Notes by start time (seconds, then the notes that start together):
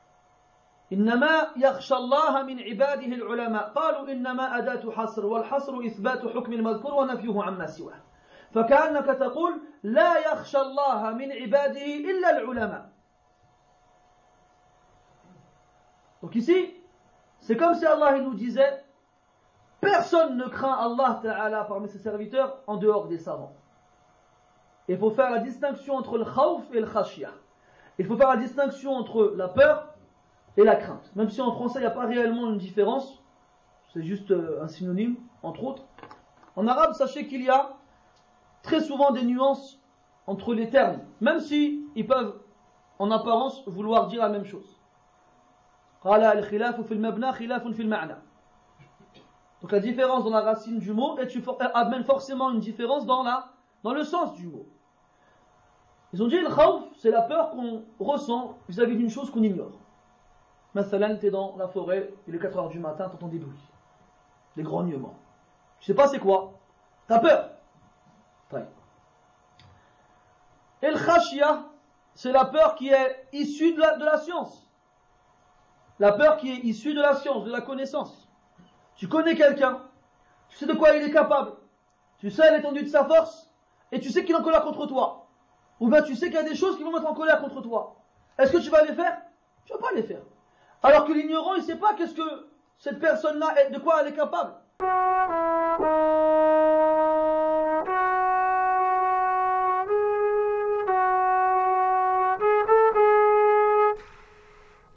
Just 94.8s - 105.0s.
94.80 F#4
95.29 E4
95.81 D#4
97.85 F#4
99.87 G#4
100.86 F#4
102.39 G#4
102.67 A4
102.94 G#4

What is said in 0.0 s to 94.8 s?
إنما يخشى الله من عباده العلماء. قالوا إنما أداة حصر والحصر إثبات حكم المذكور ونفيه عما سواه. فكأنك تقول لا يخشى الله من عباده إلا العلماء. Donc ici, c'est comme si Allah nous disait Personne ne craint Allah Ta'ala parmi ses serviteurs en dehors des savants. Il faut faire la distinction entre le khawf et le khashiyah. Il faut faire la distinction entre la peur et la crainte. Même si en français il n'y a pas réellement une différence, c'est juste euh, un synonyme, entre autres. En arabe, sachez qu'il y a très souvent des nuances entre les termes, même si ils peuvent en apparence vouloir dire la même chose. Donc la différence dans la racine du mot amène forcément une différence dans, la, dans le sens du mot. Ils ont dit le khawf, c'est la peur qu'on ressent vis-à-vis d'une chose qu'on ignore. Mathalan, t'es dans la forêt, il est 4 heures du matin, t'entends des bruits, des grognements. Tu sais pas c'est quoi, t'as peur. Et le khashia, c'est la peur qui est issue de la, science. La peur qui est issue de la science, de la connaissance. Tu connais quelqu'un, tu sais de quoi il est capable, tu sais l'étendue de sa force, et tu sais qu'il en colère contre toi. Ou bien tu sais qu'il y a des choses qui vont mettre en colère contre toi. Est-ce que tu vas les faire? Tu vas pas les faire. Alors que l'ignorant, il ne sait pas qu'est-ce que cette personne-là, de quoi elle est capable.